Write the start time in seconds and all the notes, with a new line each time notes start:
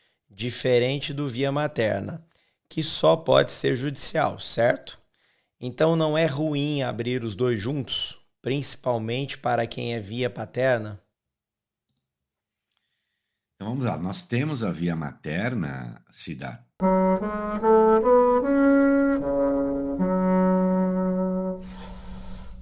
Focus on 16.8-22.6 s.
16.80 F#3
17.19 G#3
17.61 A3
18.02 B3
18.41 C#4
19.19 C#3
19.98 F#3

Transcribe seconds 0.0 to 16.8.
diferente do via materna, que só pode ser judicial, certo? Então não é ruim abrir os dois juntos, principalmente para quem é via paterna? Então vamos lá, nós temos a via materna, Cida,